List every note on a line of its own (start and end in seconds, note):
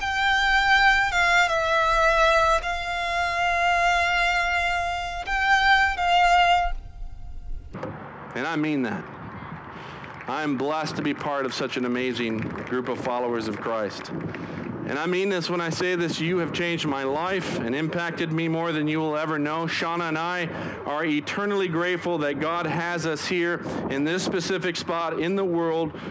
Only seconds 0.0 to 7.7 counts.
0.00 1.11 G5
1.11 1.48 F5
1.48 2.60 E5
2.62 5.25 F5
5.26 5.97 G5
5.97 6.72 F5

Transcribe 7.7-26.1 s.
And I mean that. I'm blessed to be part of such an amazing group of followers of Christ. And I mean this when I say this, you have changed my life and impacted me more than you will ever know. Shauna and I are eternally grateful that God has us here in this specific spot in the world